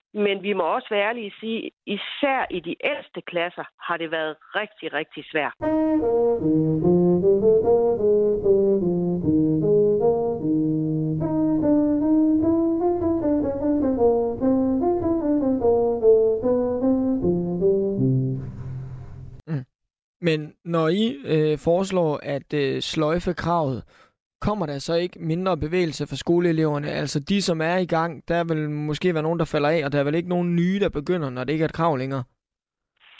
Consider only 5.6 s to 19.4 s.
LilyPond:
\new Staff \with { instrumentName = "tuba" } { \time 4/4 \tempo 4 = 150 dis'4 ais4 dis4 f4 | g8 a8 ais4 gis4 g4 | f4 dis4 gis4 ais4 | dis2 dis'4 d'4 |
dis'4 e'4 f'8 e'8 d'8 cis'8 | d'8 c'8 ais4 c'4 f'8 e'8 | d'8 c'8 ais4 a4 b4 | c'4 f4 g4 c4 | }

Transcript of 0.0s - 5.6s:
men vi må også være ærlige at sige, især i de ældste klasser har det været rigtig, rigtig svært.